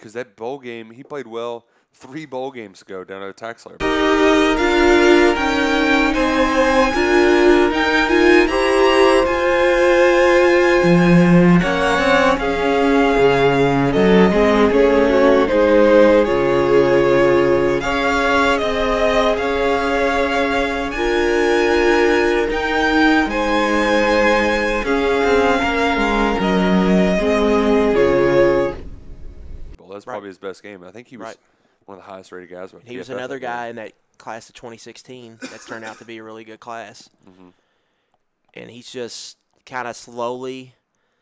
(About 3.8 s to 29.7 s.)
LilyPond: <<
  \new Staff \with { instrumentName = "violin" } { \time 4/4 \tempo 4 = 77 dis''4 f''4 g''4 gis''4~ | gis''4 g''8 gis''8 ais''4 gis''4~ | gis''2 fis''4 f''4~ | f''4 dis''4 cis''4 c''4 |
cis''2 f''4 dis''4 | f''2 gis''2 | g''4 gis''2 f''4~ | f''4 dis''2 cis''4 | }
  \new Staff \with { instrumentName = "violin" } { \time 4/4 ais'2. c''4 | ais'2 c''2~ | c''2 cis''4 gis'4~ | gis'4 a'8 gis'4 fis'8 gis'4~ |
gis'2 cis''4 dis''4 | cis''2 ais'2~ | ais'4 c''2 gis'4 | ais'2 gis'2 | }
  \new Staff \with { instrumentName = "viola" } { \time 4/4 g'4 f'4 dis'2 | f'4 dis'8 f'8 g'4 f'4~ | f'2 cis'2~ | cis'4. c'8 cis'4 dis'4 |
f'2 gis'2~ | gis'2 f'2 | dis'2. cis'4~ | cis'2 c'4 f'4 | }
  \new Staff \with { instrumentName = "cello" } { \time 4/4 dis'4 d'4 cis'4 c'4 | d'4 dis'4 e'4 f'4~ | f'4 f4 ais8 c'8 cis'4 | cis4 fis8 gis8 a4 gis4 |
cis2 cis'4 c'4 | cis'2 d'2 | dis'4 gis2 cis'8 c'8 | ais8 gis8 fis4 gis4 cis4 | }
>>